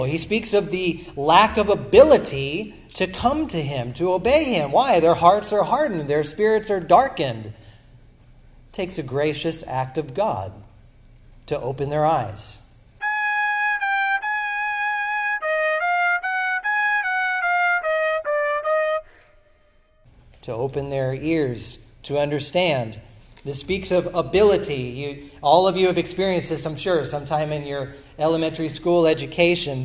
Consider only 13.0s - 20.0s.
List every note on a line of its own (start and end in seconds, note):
13.00 13.79 G#5
13.79 14.20 G5
14.21 15.41 G#5
15.41 15.80 D#5
15.80 16.20 F5
16.22 16.62 F#5
16.63 17.03 G#5
17.03 17.41 F#5
17.41 17.82 F5
17.82 18.23 D#5
18.25 18.63 D5
18.63 19.03 D#5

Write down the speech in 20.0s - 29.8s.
to open their ears to understand. This speaks of ability. You, all of you have experienced this, I'm sure, sometime in your elementary school education,